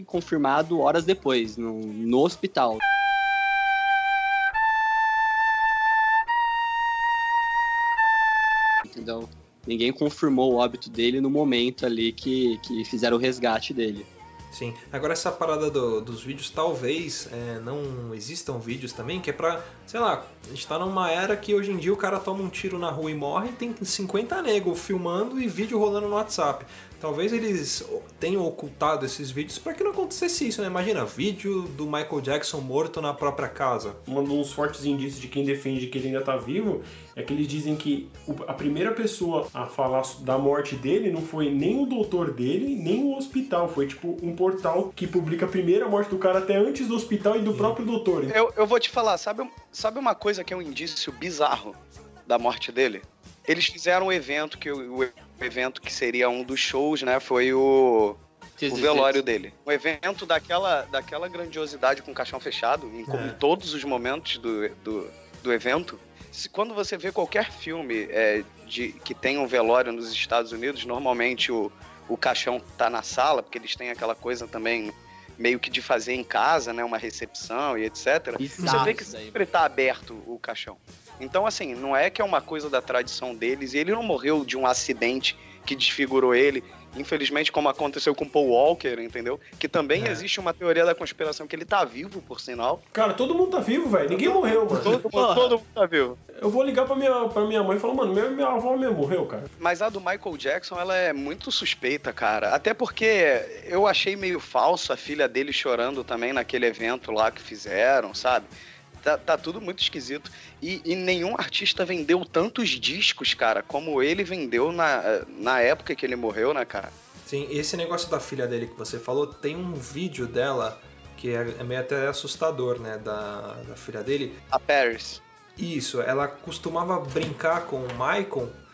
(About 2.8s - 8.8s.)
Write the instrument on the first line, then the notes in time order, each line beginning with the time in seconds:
trumpet
2.80 G5
4.53 A5
6.27 A#5
7.97 A5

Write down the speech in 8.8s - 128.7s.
entendeu? Ninguém confirmou o óbito dele no momento ali que, que fizeram o resgate dele. Sim. Agora essa parada do- dos vídeos, talvez é, não existam vídeos também, que é pra, sei lá, a gente tá numa era que hoje em dia o cara toma um tiro na rua e morre, tem 50 nego filmando e vídeo rolando no WhatsApp. Talvez eles tenham ocultado esses vídeos para que não acontecesse isso, né? Imagina, vídeo do Michael Jackson morto na própria casa. Um dos fortes indícios de quem defende que ele ainda tá vivo é que eles dizem que a primeira pessoa a falar da morte dele não foi nem o doutor dele, nem o hospital. Foi tipo um portal que publica a primeira morte do cara até antes do hospital e do próprio doutor. Eu, eu vou te falar, sabe, sabe uma coisa que é um indício bizarro da morte dele? Eles fizeram um evento, que o, o evento que seria um dos shows, né? Foi o, o velório dele. Um evento daquela, daquela grandiosidade com o caixão fechado, em, É. em todos os momentos do, do, do evento. Se, quando você vê qualquer filme é, de, que tem um velório nos Estados Unidos, normalmente o, o caixão tá na sala, porque eles têm aquela coisa também meio que de fazer em casa, né? Uma recepção e etc. Você vê que sempre tá aberto o caixão. Então, assim, não é que é uma coisa da tradição deles. E ele não morreu de um acidente que desfigurou ele. Infelizmente, como aconteceu com Paul Walker, entendeu? Que também É. existe uma teoria da conspiração que ele tá vivo, por sinal. Cara, todo mundo tá vivo, velho. Ninguém morreu, mano. Todo, mundo, todo mundo tá vivo. Eu vou ligar pra minha, pra minha mãe e falar, mano, minha, minha avó mesmo morreu, cara. Mas a do Michael Jackson, ela é muito suspeita, cara. Até porque eu achei meio falso a filha dele chorando também naquele evento lá que fizeram, sabe? Tá, tá tudo muito esquisito. E, e nenhum artista vendeu tantos discos, cara, como ele vendeu na, na época que ele morreu, né, cara? Sim, esse negócio da filha dele que você falou, tem um vídeo dela que é, é meio até assustador, né? Da, da filha dele. A Paris. Isso, ela costumava brincar com o Michael